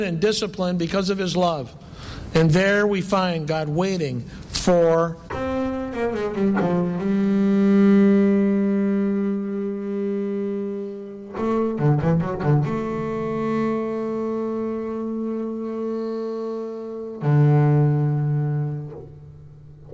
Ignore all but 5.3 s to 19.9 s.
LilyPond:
\new Staff \with { instrumentName = "double bass" } { \time 4/4 \tempo 4 = 141 c'4. ais8 gis8 g8 f4 | g1~ | g1~ | g2~ g16 a4 d8 e16~ |
e16 fis8 d8 a2~ a8.~ | a1~ | a1 | d1 | }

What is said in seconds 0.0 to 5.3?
and discipline because of His love. And there we find God waiting for